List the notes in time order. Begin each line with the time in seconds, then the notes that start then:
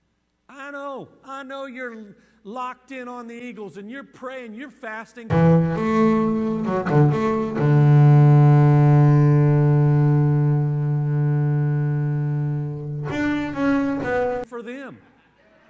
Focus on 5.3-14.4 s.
5.30 E3
5.76 A3
6.65 F#3
6.89 D3
7.11 A3
7.58 D3
13.10 D4
13.53 C#4
14.03 B3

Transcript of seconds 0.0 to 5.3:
I know, I know you're locked in on the Eagles and you're praying, you're fasting